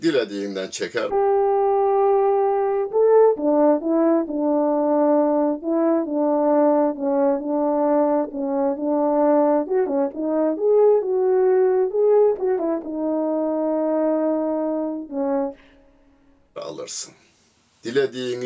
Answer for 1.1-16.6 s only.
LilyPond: \new Staff \with { instrumentName = "horn" } { \time 4/4 \tempo 4 = 133 g'1 | a'4 d'4 e'4 d'4~ | d'2 e'4 d'4~ | d'4 cis'4 d'2 |
cis'4 d'2 fis'8 cis'8 | dis'4 gis'4 fis'2 | gis'4 fis'8 e'8 dis'2~ | dis'2. cis'4 | }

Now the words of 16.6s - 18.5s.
alırsın. Dilediğini